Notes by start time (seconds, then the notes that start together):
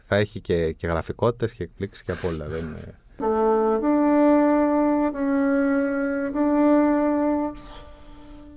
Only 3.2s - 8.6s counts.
3.20 A3
3.79 D4
5.12 C#4
6.33 D4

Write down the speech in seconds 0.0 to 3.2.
Θα έχει και, και γραφικότητες και εκπλήξεις και απ' όλα. Δεν, ε,